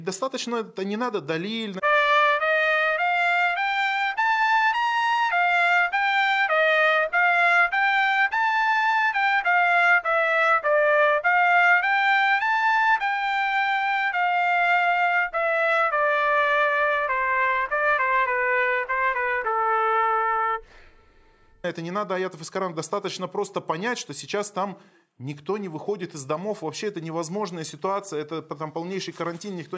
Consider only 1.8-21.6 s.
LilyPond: \new Staff \with { instrumentName = "trumpet" } { \time 4/4 \tempo 4 = 102 d''4 dis''4 f''4 g''4 | a''4 ais''4 f''4 g''4 | dis''4 f''4 g''4 a''4~ | a''8 g''8 f''4 e''4 d''4 |
f''4 g''4 a''4 g''4~ | g''4 f''2 e''4 | d''2 c''4 d''8 c''8 | b'4 c''8 b'8 a'2 | }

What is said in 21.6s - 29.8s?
это не надо аятов из Корана, достаточно просто понять, что сейчас там никто не выходит из домов, вообще это невозможная ситуация, это там полнейший карантин, никто